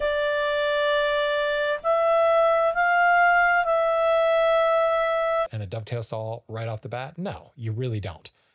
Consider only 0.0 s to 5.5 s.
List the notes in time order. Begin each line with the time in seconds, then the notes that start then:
0.00 D5
1.83 E5
2.74 F5
3.64 E5